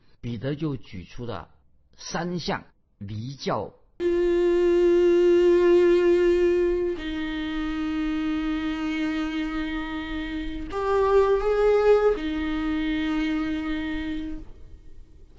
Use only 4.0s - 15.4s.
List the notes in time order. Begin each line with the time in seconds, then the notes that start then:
4.00 F4
6.97 D#4
10.71 G4
11.40 G#4
12.16 D#4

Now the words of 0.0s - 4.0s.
彼得就举出了三项离教